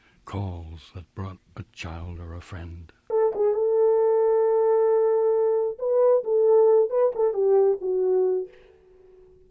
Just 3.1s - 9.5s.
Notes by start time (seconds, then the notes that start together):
3.10 A4
3.35 G#4
3.54 A4
5.78 B4
6.23 A4
6.90 B4
7.15 A4
7.33 G4
7.81 F#4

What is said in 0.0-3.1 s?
calls that brought a child or a friend